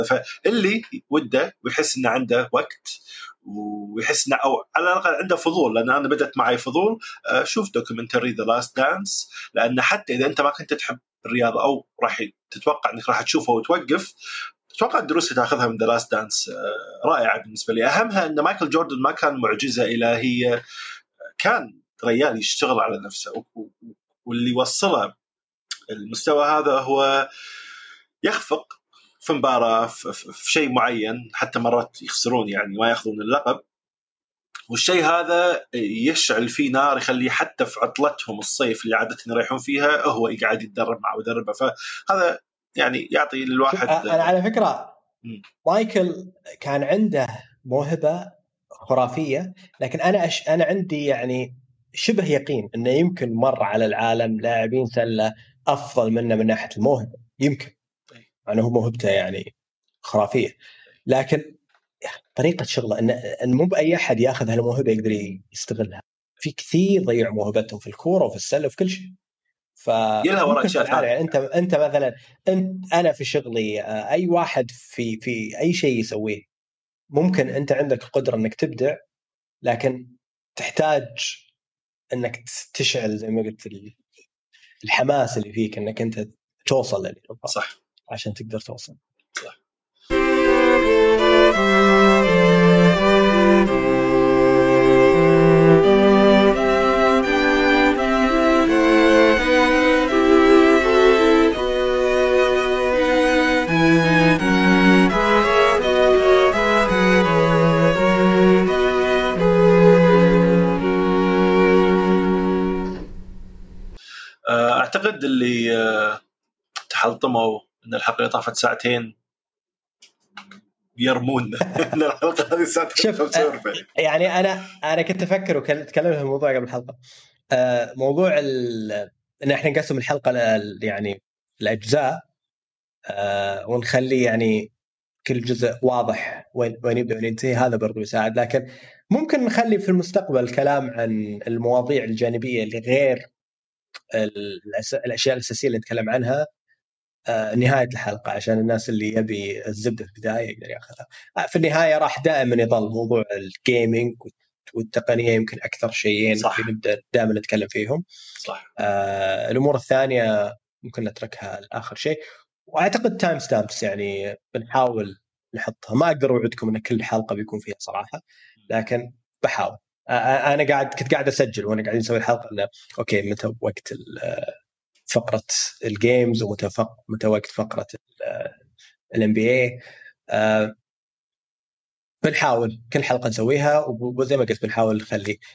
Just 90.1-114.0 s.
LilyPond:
<<
  \new Staff \with { instrumentName = "violin" } { \time 4/4 \tempo 4 = 84 c''4. d''8 e''4 d''4~ | d''4 c''2. | d''4 e''4 g''4 e''4 | fis''2 e''2 |
dis''2 fis''4 gis''4 | fis''4 e''4 dis''4 e''8 fis''8 | cis''2 dis''4 b'4~ | b'4 ais'2. | }
  \new Staff \with { instrumentName = "violin" } { \time 4/4 g'4 a'8 b'8 c''2 | b'4 g'2.~ | g'1 | c''4 b'4 g'4 a'4 |
b'1 | ais'4 b'8 cis''8 dis''8 cis''8 b'4~ | b'4 ais'4 b'4 gis'4~ | gis'4 fis'2. | }
  \new Staff \with { instrumentName = "viola" } { \time 4/4 e'4. f'8 g'4 a'4 | g'8 f'8 e'2. | b4 c'4 d'4 c'8 e'8~ | e'4 dis'4 e'4 fis'8 e'8 |
fis'2 dis'4 e'8 dis'8 | cis'4 gis'4 fis'4 gis'4~ | gis'4 fis'2 gis'4 | cis'1 | }
  \new Staff \with { instrumentName = "cello" } { \time 4/4 c'8 b8 a4 g4 f4 | g4 c2 e4 | g4 c'4 b4 c'4 | a4 b8 c'2~ c'8 |
b2. e4 | fis4 gis8 ais8 b8 ais8 gis8 fis8 | e4 fis4 b4 f4~ | f4 fis2. | }
>>